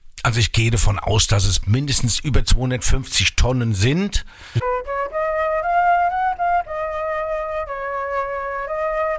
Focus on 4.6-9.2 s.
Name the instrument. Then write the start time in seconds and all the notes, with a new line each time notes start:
flute
4.60 B4
4.85 C#5
5.11 D#5
5.62 F5
6.09 F#5
6.38 F5
6.66 D#5
7.66 C#5
8.67 D#5